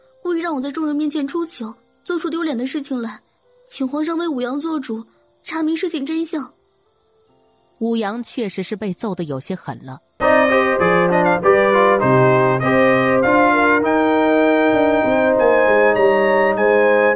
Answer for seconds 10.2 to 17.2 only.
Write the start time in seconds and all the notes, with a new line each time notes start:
10.20 C4 D#4 D5 D#5
10.49 G4 C5
10.79 F3 G#4 D5
11.09 D4 D#5
11.24 F5
11.42 G3 G4 B4 D5
11.73 F4
11.99 C3 D#4 G4 C5
12.59 C4 G4 C5 D#5
13.22 D4 F4 F5
13.52 A#4
13.81 D#4 G5
14.73 D4
15.04 C4 C5
15.38 A#3 G#5
15.66 G#3
15.94 G3 C#5 A#5
16.55 G#3 C5 G#5